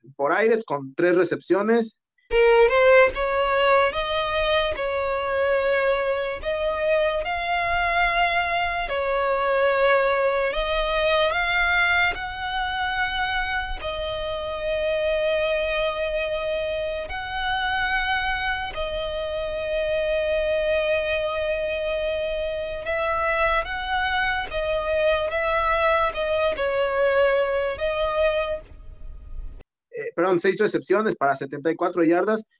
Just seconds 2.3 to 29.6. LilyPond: \new Staff \with { instrumentName = "violin" } { \time 4/4 \tempo 4 = 73 ais'8 c''8 cis''4 dis''4 cis''4~ | cis''4 dis''4 f''2 | cis''2 dis''4 f''4 | fis''2 dis''2~ |
dis''2 fis''2 | dis''1~ | dis''4 e''4 fis''4 dis''4 | e''4 dis''8 cis''4. dis''4 | }